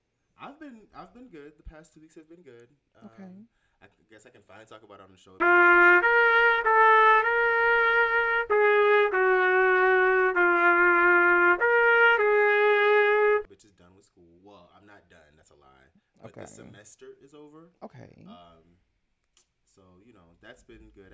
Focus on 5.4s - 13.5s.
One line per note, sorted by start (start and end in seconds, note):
5.40 6.02 F4
6.02 6.63 A#4
6.65 7.23 A4
7.23 8.46 A#4
8.50 9.11 G#4
9.12 10.35 F#4
10.35 11.59 F4
11.60 12.18 A#4
12.18 13.42 G#4